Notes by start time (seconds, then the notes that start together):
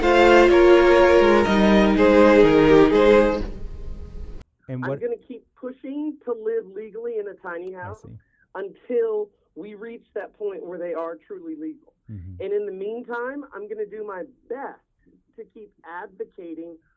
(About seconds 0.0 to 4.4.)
0.00 A3 F4 C5 F5
0.49 A#3 A#4 C#5
1.20 G#3
1.44 G3 D#4 D#5
1.96 G#3 G#4 C5
2.43 D#3 A#4
2.68 G4
2.89 G#3 G#4 C5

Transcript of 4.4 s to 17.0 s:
And I'm going to keep pushing to live legally in a tiny house until we reach that point where they are truly legal. Mhm. And in the meantime, I'm going to do my best to keep advocating